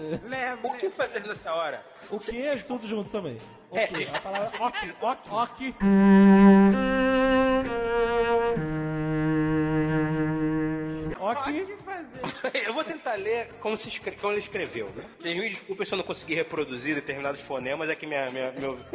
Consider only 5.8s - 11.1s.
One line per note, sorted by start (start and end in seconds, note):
5.81 6.72 G3
6.72 7.65 C4
7.65 8.56 A#3
8.56 11.10 D#3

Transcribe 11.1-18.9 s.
ok. O que fazer? Eu vou tentar ler como, se escre- como ele escreveu, né? Vocês me desculpem se eu não conseguir reproduzir determinados fonemas, é que minha, minha- meu,